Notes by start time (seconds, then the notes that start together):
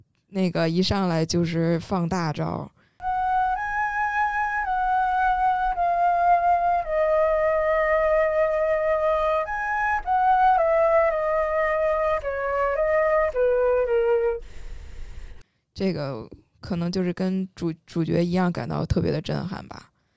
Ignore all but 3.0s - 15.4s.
3.00 F#5
3.55 G#5
4.64 F#5
5.74 F5
6.84 D#5
9.45 G#5
10.04 F#5
10.57 E5
11.10 D#5
12.22 C#5
12.75 D#5
13.33 B4
13.86 A#4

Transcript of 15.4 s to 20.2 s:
这个可能就是跟主主角一样感到特别的震撼吧。